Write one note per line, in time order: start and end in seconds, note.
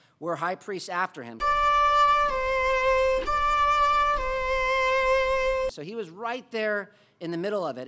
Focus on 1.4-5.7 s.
1.40 2.29 D5
2.29 3.22 C5
3.26 4.17 D5
4.17 5.69 C5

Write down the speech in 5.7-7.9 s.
So he was right there in the middle of it.